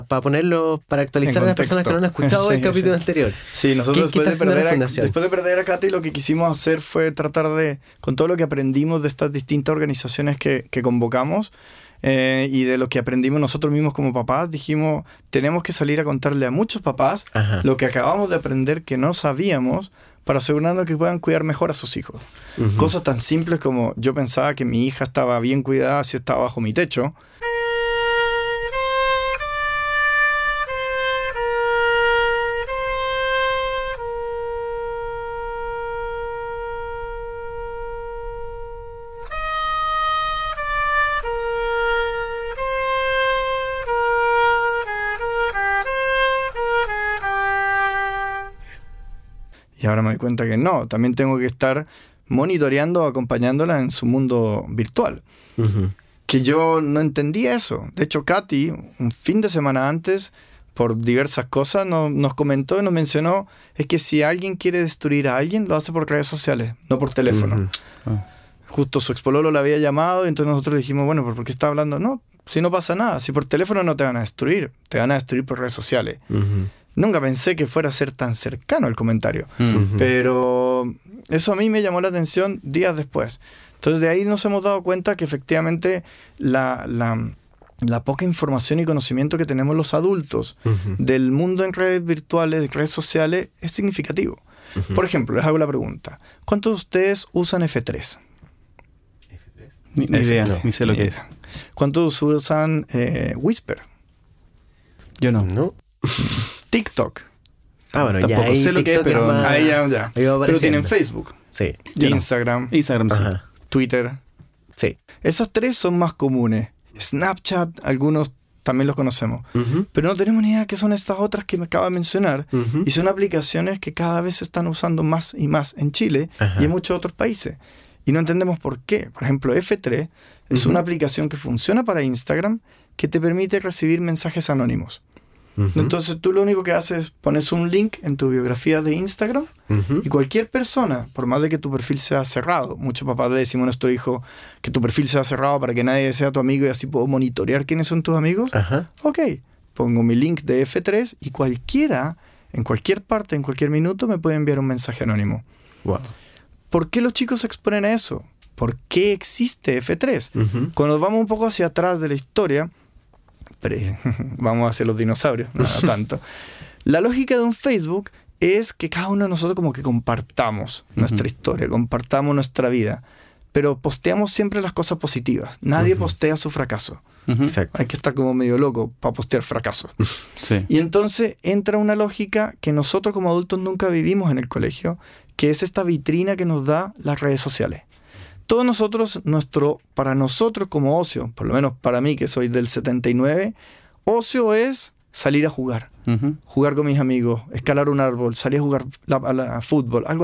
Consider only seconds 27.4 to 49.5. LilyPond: \new Staff \with { instrumentName = "oboe" } { \time 4/4 \tempo 4 = 91 ais'2 c''4 d''4~ | d''4 c''4 ais'2 | c''2 ais'2~ | ais'1~ |
ais'2 dis''2 | d''4 ais'2 c''4~ | c''4 ais'4. gis'8 ais'8 g'8 | c''4 ais'8 gis'8 g'2 | }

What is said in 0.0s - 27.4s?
ponerlo, para actualizar a las personas que no han escuchado el capítulo anterior? Sí, nosotros después, de perder a, después de perder a Katy, lo que quisimos hacer fue tratar de, con todo lo que aprendimos de estas distintas organizaciones que, que convocamos, eh, y de lo que aprendimos nosotros mismos como papás, dijimos, tenemos que salir a contarle a muchos papás lo que acabamos de aprender que no sabíamos para asegurarnos que puedan cuidar mejor a sus hijos. Cosas tan simples como yo pensaba que mi hija estaba bien cuidada si estaba bajo mi techo